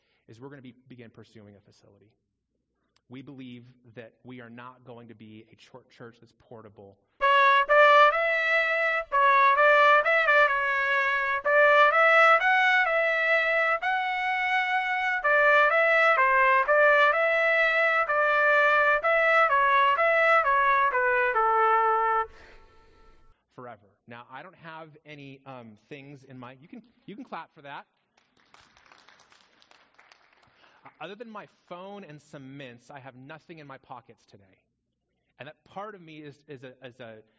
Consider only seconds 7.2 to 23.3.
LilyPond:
\new Staff \with { instrumentName = "trumpet" } { \time 4/4 \tempo 4 = 127 cis''4 d''4 e''2 | cis''4 d''4 e''8 d''8 cis''4~ | cis''4 d''4 e''4 fis''4 | e''2 fis''2~ |
fis''4 d''4 e''4 c''4 | d''4 e''2 d''4~ | d''4 e''4 cis''4 e''4 | cis''4 b'4 a'2 | }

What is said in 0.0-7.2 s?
is we're going to be, begin pursuing a facility. We believe that we are not going to be a church that's portable